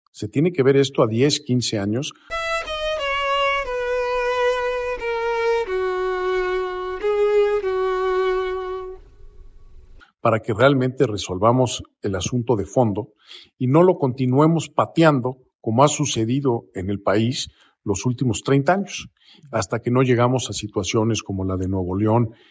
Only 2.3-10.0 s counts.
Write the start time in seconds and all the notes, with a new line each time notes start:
2.30 E5
2.66 D#5
2.98 C#5
3.64 B4
4.99 A#4
5.66 F#4
7.01 G#4
7.62 F#4